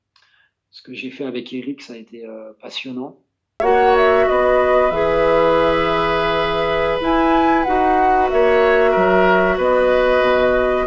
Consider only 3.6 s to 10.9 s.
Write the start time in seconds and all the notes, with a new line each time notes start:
3.60 A#3 F#4 C#5 F#5
3.96 E5
4.28 B3 B4 D#5
4.90 E3 G#4 E5
7.00 E4 G#5
7.63 D#4 F#4 F#5
8.29 A#3 C#5 E5
8.91 F#3 A#4
9.57 B3 B4 D#5
10.21 B2